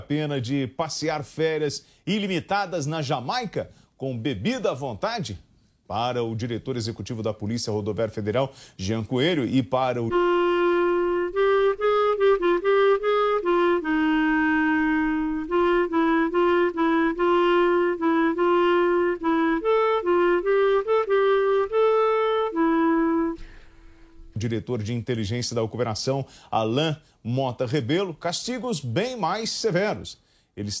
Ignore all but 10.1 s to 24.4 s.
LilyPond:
\new Staff \with { instrumentName = "clarinet" } { \time 4/4 \tempo 4 = 145 f'2. g'4 | gis'4 g'8 f'8 g'4 gis'4 | f'4 dis'2.~ | dis'4 f'4 e'4 f'4 |
e'4 f'2 e'4 | f'2 e'4 a'4 | f'4 g'4 a'8 g'4. | a'2 e'2 | }